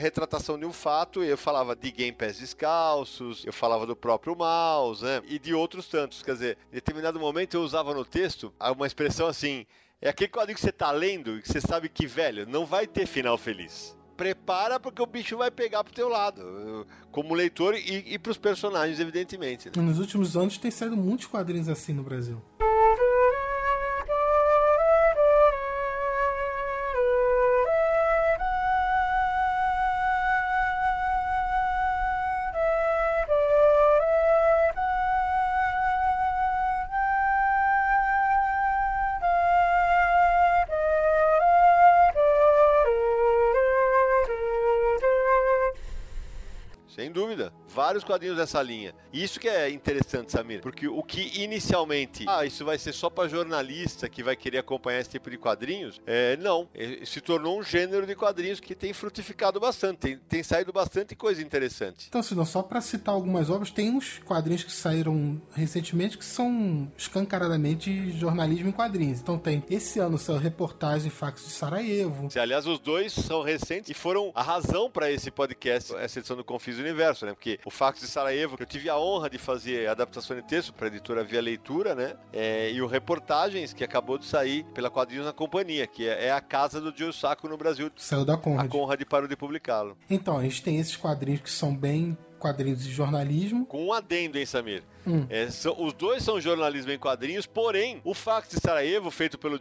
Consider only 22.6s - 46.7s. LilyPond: \new Staff \with { instrumentName = "flute" } { \time 4/4 \tempo 4 = 83 a'8 b'8 cis''4 d''4 e''8 d''8 | cis''2 b'4 e''4 | fis''1~ | fis''4.~ fis''16 e''4 d''4 e''16~ |
e''8. fis''2. g''16~ | g''2. f''4~ | f''4 dis''4 f''4 d''4 | ais'4 c''4 ais'4 c''4 | }